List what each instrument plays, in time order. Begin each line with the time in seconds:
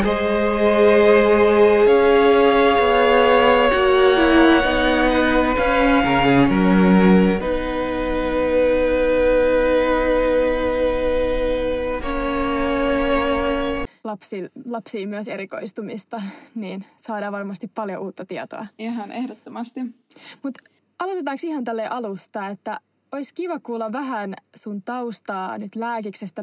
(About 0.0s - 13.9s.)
0.00 cello G#3, viola G#4, violin C5 D#5
1.86 cello C#4, violin C#5 F5
2.78 cello B3
3.70 cello A#3, viola F#4, violin F#5
4.16 viola E4
4.63 cello B3, viola D#4
5.10 violin B4
5.55 viola C#4, cello C#4, violin F5
6.03 cello C#3, violin A#4
6.25 violin G#4
6.48 cello F#3, violin A#4 F#5
7.38 cello B3, viola D#4, violin B4
12.00 cello A#3, viola C#4, violin C#5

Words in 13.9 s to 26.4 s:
lapsi, lapsiin myös erikoistumista, niin saadaan varmasti paljon uutta tietoa. Ihan ehdottomasti. Mutta aloitetaanko ihan tälle alusta, että olisi kiva kuulla vähän sun taustaa nyt lääkiksestä.